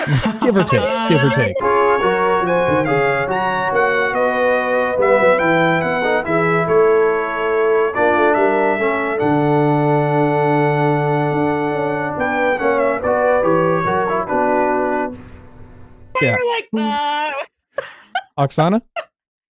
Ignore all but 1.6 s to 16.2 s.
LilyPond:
<<
  \new Staff \with { instrumentName = "trumpet" } { \time 4/4 \tempo 4 = 142 cis''2 gis''4 f''4 | ais''4 fis''4 dis''2 | e''4 g''4 fis''4 e''4 | cis''2. d''4 |
e''2 fis''2~ | fis''1~ | fis''4 g''4 fis''8 e''8 d''4 | cis''2 b'2 | }
  \new Staff \with { instrumentName = "horn" } { \time 4/4 gis'4 ais'4 c''4 cis''4~ | cis''2 b'2~ | b'2~ b'8 a'8 gis'4 | a'2. f'4 |
ais'4 a'2.~ | a'1~ | a'4 b'4 cis''4 b'4~ | b'4 ais'4 fis'2 | }
  \new Staff \with { instrumentName = "trombone" } { \time 4/4 f'4 fis'2 gis'4 | fis'1 | b4 e'4. dis'8 e'4~ | e'2. d'4~ |
d'4 cis'4 d'2~ | d'1~ | d'2 cis'4 fis'4 | g'4 fis'8 e'8 d'2 | }
  \new Staff \with { instrumentName = "tuba" } { \time 4/4 cis'4 fis4 f8 dis8 cis4 | fis4 ais4 b2 | g8 fis8 e4 b4 e4 | a2. ais8 a8 |
g4 a4 d2~ | d2. d'4 | cis'4 b4 ais4 b4 | e4 fis4 b2 | }
>>